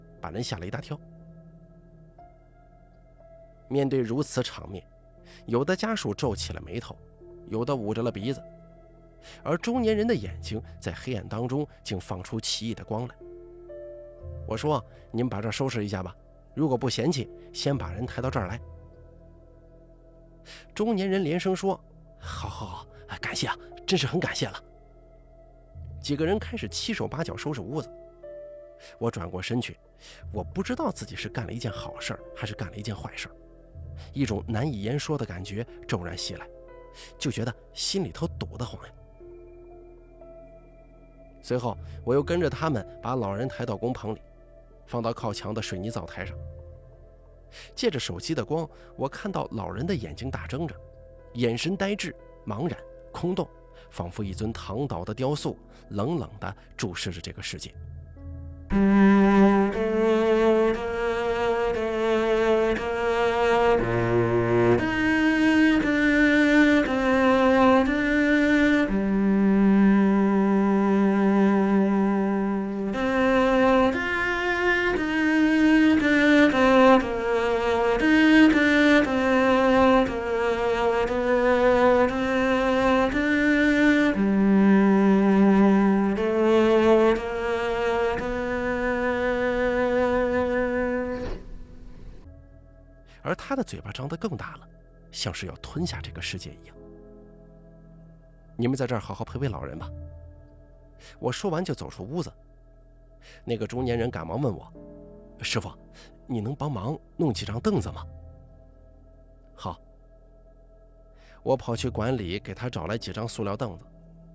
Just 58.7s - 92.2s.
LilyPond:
\new Staff \with { instrumentName = "cello" } { \time 4/4 \tempo 4 = 59 g4 a4 ais4 a4 | ais4 ais,4 dis'4 d'4 | c'4 d'4 g2~ | g2 c'4 f'4 |
dis'4 d'8 c'8 ais4 dis'8 d'8 | c'4 ais4 b4 c'4 | d'4 g2 a4 | ais4 b2. | }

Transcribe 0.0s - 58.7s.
把人吓了一大跳。面对如此场面，有的家属皱起了眉头，有的捂着了鼻子。而中年人的眼睛在黑暗当中竟放出奇异的光来。我说：“你们把这收拾一下吧，如果不嫌弃，先把人抬到这儿来。”中年人连声说：“好，好，好，感谢啊，真是很感谢了。”几个人开始七手八脚收拾屋子。我转过身去，我不知道自己是干了一件好事还是干了一件坏事，一种难以言说的感觉骤然袭来，就觉得心里头堵得慌呀。随后，我又跟着他们把老人抬到工棚里，放到靠墙的水泥灶台上。借着手机的光，我看到老人的眼睛大睁着，眼神呆滞、茫然、空洞，仿佛一尊躺倒的雕塑，冷冷地注视着这个世界。